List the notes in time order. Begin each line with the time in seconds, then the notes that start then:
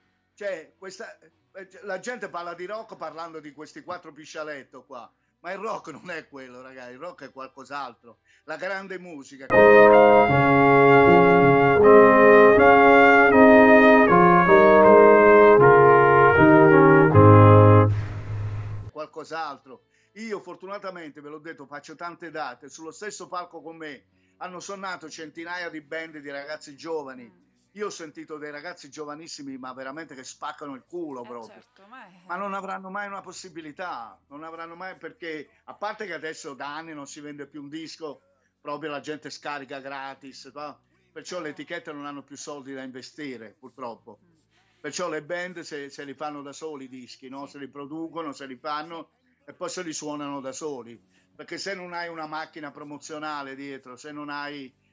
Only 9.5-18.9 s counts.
9.50 G#3 D#4 C5 D#5
9.92 F5
10.28 C#3 C#4 G#4
11.06 F3
11.42 C#3
11.78 G#3 C4 D#5
12.55 C#4 F5
13.31 C4 D#4 D#5
14.07 F3 F4 C#5
14.46 G3 D#4 A#4
14.83 G#3 C5
15.20 G#4
15.57 C#3 F4 A#4
16.35 D#3 D#4 G4
16.70 C#4
17.13 G#2 C4 D#4 G#4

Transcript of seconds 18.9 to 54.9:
qualcos'altro. Io fortunatamente, ve l'ho detto, faccio tante date, sullo stesso palco con me hanno suonato centinaia di band di ragazzi giovani. Mm. Io ho sentito dei ragazzi giovanissimi, ma veramente che spaccano il culo Eh, proprio. certo, ma, è- Ma non avranno mai una possibilità, non avranno mai perché, a parte che adesso da anni non si vende più un disco, proprio la gente scarica gratis, no? perciò le etichette non hanno più soldi da investire, purtroppo. Perciò le band se, se li fanno da soli i dischi, no? se li producono, se li fanno e poi se li suonano da soli. Perché se non hai una macchina promozionale dietro, se non, hai,